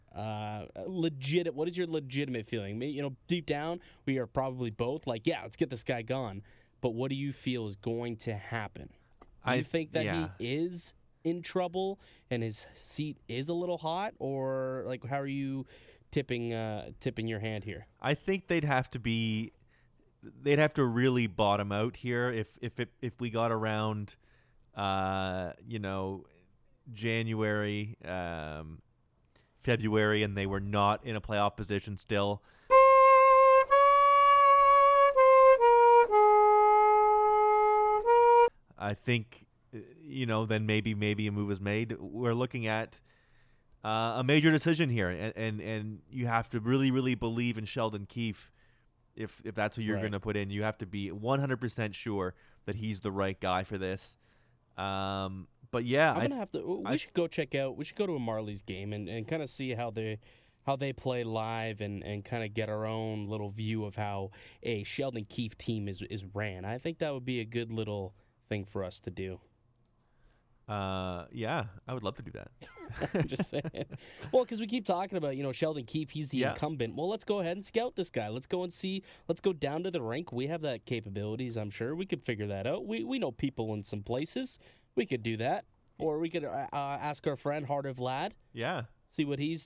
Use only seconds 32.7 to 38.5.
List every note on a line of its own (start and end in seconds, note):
32.70 33.66 C5
33.68 35.13 C#5
35.14 35.57 C5
35.57 36.06 A#4
36.08 38.02 G#4
38.03 38.48 A#4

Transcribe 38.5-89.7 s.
I think uh, you know then maybe maybe a move is made. We're looking at uh, a major decision here and, and and you have to really really believe in Sheldon Keefe if if that's who you're Right. going to put in. You have to be 100% sure that he's the right guy for this. Um, but yeah, I'm I, gonna have to. We I- should go check out. We should go to a Marlies game and, and kind of see how they how they play live and, and kind of get our own little view of how a Sheldon Keefe team is is ran. I think that would be a good little thing for us to do. uh, yeah, I would love to do that. I'm just saying. well, because we keep talking about you know Sheldon Keefe, he's the Yeah. incumbent. Well, let's go ahead and scout this guy. Let's go and see. Let's go down to the rink. We have that capabilities. I'm sure we could figure that out. We we know people in some places. We could do that, or we could uh, uh, ask our friend Heart of Lad, Yeah, see what he's